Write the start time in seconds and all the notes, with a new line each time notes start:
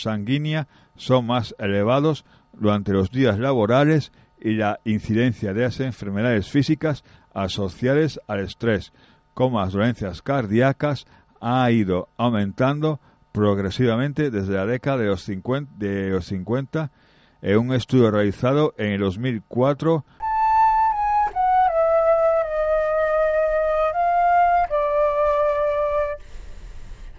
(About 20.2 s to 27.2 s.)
20.20 A5
20.92 G#5
21.33 F#5
21.68 E5
22.43 D#5
23.92 F5
24.69 D5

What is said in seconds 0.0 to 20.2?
sanguínea son más elevados durante los días laborales y la incidencia de las enfermedades físicas asociadas al estrés, como las dolencias cardíacas, ha ido aumentando progresivamente desde la década de los 50, de los 50 en un estudio realizado en el 2004